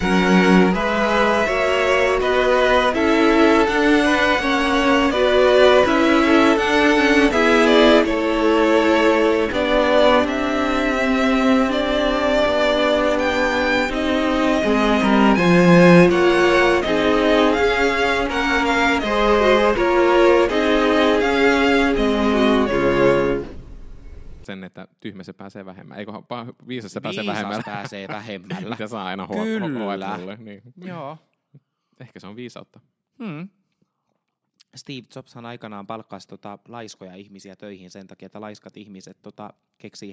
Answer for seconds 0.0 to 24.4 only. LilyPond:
<<
  \new Staff \with { instrumentName = "violin" } { \time 4/4 \tempo 4 = 82 fis''4 e''2 dis''4 | e''4 fis''2 d''4 | e''4 fis''4 e''8 d''8 cis''4~ | cis''4 d''4 e''2 |
d''2 g''4 dis''4~ | dis''4 gis''4 fis''4 dis''4 | f''4 fis''8 f''8 dis''4 cis''4 | dis''4 f''4 dis''4 cis''4 | }
  \new Staff \with { instrumentName = "violin" } { \time 4/4 ais'4 b'4 cis''4 b'4 | a'4. b'8 cis''4 b'4~ | b'8 a'4. gis'4 a'4~ | a'4 g'2.~ |
g'1 | gis'8 ais'8 c''4 cis''4 gis'4~ | gis'4 ais'4 c''4 ais'4 | gis'2~ gis'8 fis'8 f'4 | }
  \new Staff \with { instrumentName = "viola" } { \time 4/4 cis'4 gis'4 fis'2 | e'4 d'4 cis'4 fis'4 | e'4 d'8 cis'8 b4 e'4~ | e'4 d'2 c'4 |
d'2. dis'4 | c'4 f'2 dis'4 | cis'2 gis'8 fis'16 gis'16 f'4 | dis'4 cis'4 c'4 gis4 | }
  \new Staff \with { instrumentName = "cello" } { \time 4/4 fis4 gis4 ais4 b4 | cis'4 d'4 ais4 b4 | cis'4 d'4 e'4 a4~ | a4 b4 c'2~ |
c'4 b2 c'4 | gis8 g8 f4 ais4 c'4 | cis'4 ais4 gis4 ais4 | c'4 cis'4 gis4 cis4 | }
>>